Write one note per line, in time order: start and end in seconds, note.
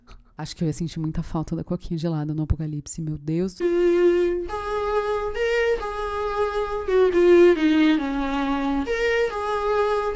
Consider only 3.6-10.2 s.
3.60 4.47 F4
4.48 5.35 G#4
5.35 5.79 A#4
5.80 6.88 G#4
6.88 7.10 F#4
7.13 7.55 F4
7.55 7.98 D#4
7.98 8.85 C#4
8.86 9.30 A#4
9.30 10.15 G#4